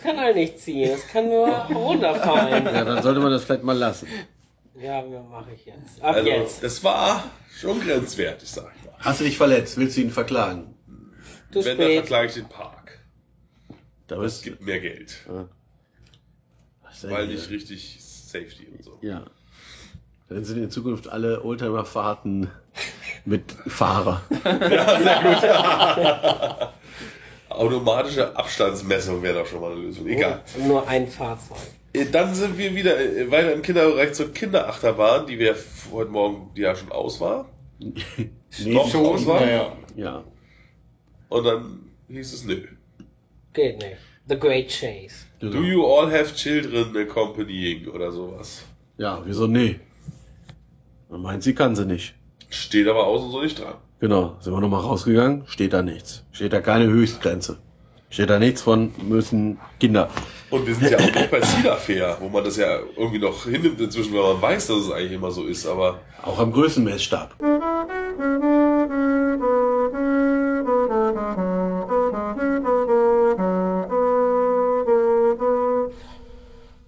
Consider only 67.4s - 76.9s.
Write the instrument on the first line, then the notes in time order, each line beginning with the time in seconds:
bassoon
67.40 D4
67.59 E4
67.88 F#4
68.17 C#4
68.39 D4
68.87 C#4
69.39 B3
69.91 C#4
70.64 B3
70.87 A3
71.14 G#3
71.35 F#3
71.87 B3
72.11 G#3
72.35 C#4
72.62 B3
72.86 A#3
73.36 F#3
73.88 B3
74.85 A#3
75.37 B3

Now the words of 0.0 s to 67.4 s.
kann halt nicht ziehen. Es kann nur runterfallen. Ja, dann sollte man das vielleicht mal lassen. Ja, mache ich jetzt? Ab Also, jetzt. es war schon grenzwertig, sag ich mal. Hast du dich verletzt? Willst du ihn verklagen? Zu Wenn, dann spät. verklage ich den Park. Da Es ist, gibt mehr Geld. Was denn Weil hier? nicht richtig Safety und so. Ja. Dann sind in Zukunft alle Oldtimer-Fahrten mit Fahrer. Automatische Abstandsmessung wäre doch schon mal eine Lösung. Egal. Nur ein Fahrzeug. Äh, Dann sind wir wieder äh, weiter im Kinderbereich zur Kinderachterbahn, die wir f- heute Morgen, die ja schon aus war. Nee, war. Ja, ja. Und dann hieß es nö. Geht nicht. The Great Chase. Do you all have children accompanying oder sowas? Ja, wieso nee? Man meint, sie kann sie nicht. Steht aber außen so nicht dran. Genau, sind wir nochmal rausgegangen, steht da nichts. Steht da keine Höchstgrenze. Steht da nichts von müssen Kinder. Und wir sind ja auch nicht bei Cedar Fair, wo man das ja irgendwie noch hinnimmt inzwischen, weil man weiß, dass es eigentlich immer so ist, aber Auch am Größenmessstab,